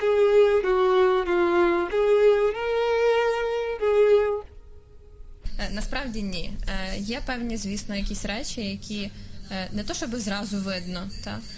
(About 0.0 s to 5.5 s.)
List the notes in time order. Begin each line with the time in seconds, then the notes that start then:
0.00 G#4
0.63 F#4
1.25 F4
1.91 G#4
2.53 A#4
3.78 G#4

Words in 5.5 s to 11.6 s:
Насправді ні. Е, є певні, звісно, якісь речі, які е, не то, щоб зразу видно, та,